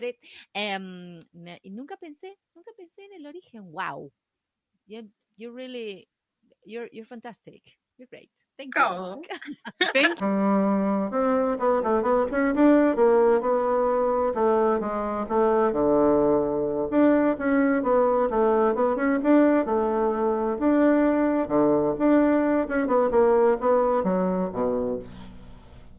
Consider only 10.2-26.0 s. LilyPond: \new Staff \with { instrumentName = "bassoon" } { \time 4/4 \tempo 4 = 130 g2 c'4 b8 a8 | b8 cis'8 d'4 ais4 b4~ | b4 a4 gis4 a4 | d2~ d8 d'4 cis'8~ |
cis'8 b4 a4 b8 cis'8 d'8~ | d'8 a2 d'4.~ | d'8 d4 d'4. cis'8 b8 | ais4 b4 fis4 b,4 | }